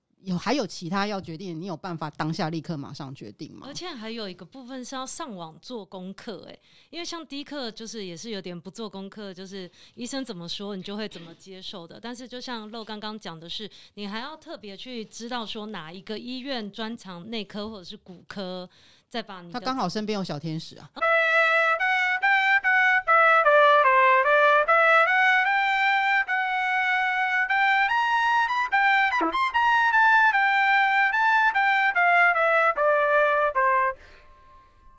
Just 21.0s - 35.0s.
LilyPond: \new Staff \with { instrumentName = "trumpet" } { \time 4/4 \tempo 4 = 148 e''2 fis''4 g''4 | fis''4 e''4 d''4 c''4 | d''4 e''4 fis''4 g''4~ | g''4 fis''2. |
g''4 ais''4. b''8 g''4 | b''16 e'16 c'''8 ais''4 a''4 g''4~ | g''4 a''4 g''4 f''4 | e''4 d''2 c''4 | }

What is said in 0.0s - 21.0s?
有还有其他要决定，你有办法当下立刻马上决定吗？而且还有一个部分是要上网做功课，哎，因为像第一课就是也是有点不做功课，就是医生怎么说你就会怎么接受的。但是就像漏刚刚讲的是，你还要特别去知道说哪一个医院专长内科或者是骨科。再把你，他刚好身边有小天使啊！